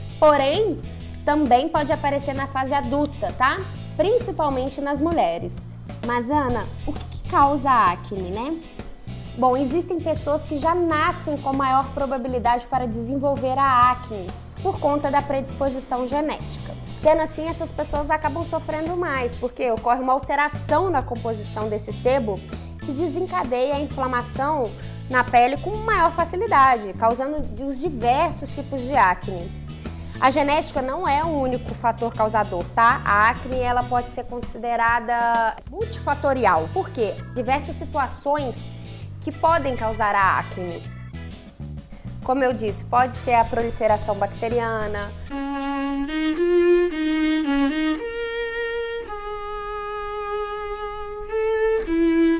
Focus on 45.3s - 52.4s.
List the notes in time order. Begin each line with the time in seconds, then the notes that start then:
45.30 C#4
46.08 D#4
46.36 F4
46.91 D#4
47.44 C#4
47.69 D#4
47.99 A#4
49.07 G#4
51.29 A4
51.87 E4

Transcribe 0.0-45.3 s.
porém também pode aparecer na fase adulta, tá? Principalmente nas mulheres. Mas Ana, o que, que causa acne, né? Bom, existem pessoas que já nascem com maior probabilidade para desenvolver a acne por conta da predisposição genética. Sendo assim, essas pessoas acabam sofrendo mais, porque ocorre uma alteração na composição desse sebo que desencadeia a inflamação na pele com maior facilidade, causando os diversos tipos de acne. A genética não é o único fator causador, tá? A acne ela pode ser considerada multifatorial, porque diversas situações que podem causar a acne. Como eu disse, pode ser a proliferação bacteriana,